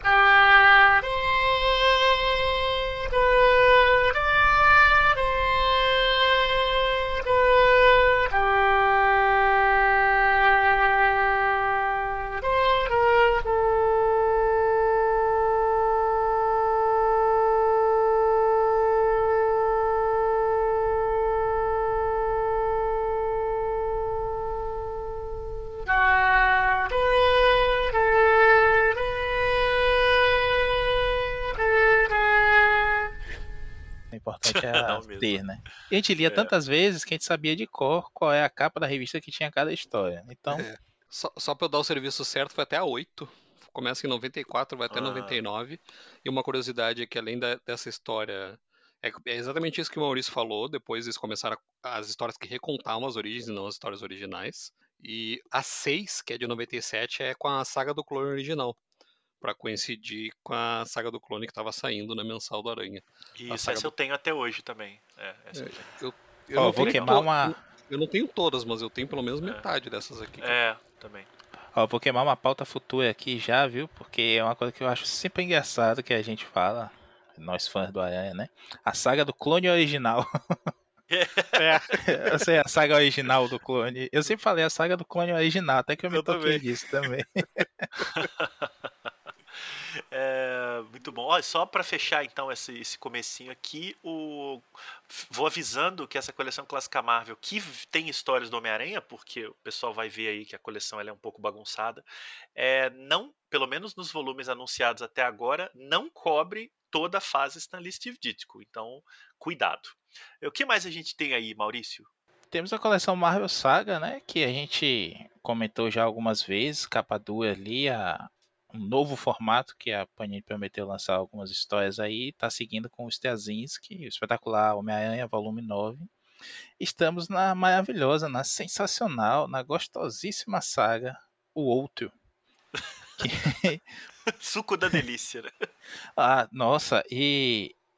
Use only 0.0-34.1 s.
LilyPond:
\new Staff \with { instrumentName = "oboe" } { \time 4/4 \tempo 4 = 58 g'4 c''2 b'4 | d''4 c''2 b'4 | g'1 | c''8 ais'8 a'2.~ |
a'1~ | a'1~ | a'4 fis'4 b'4 a'4 | b'2~ b'8 a'8 gis'4 | }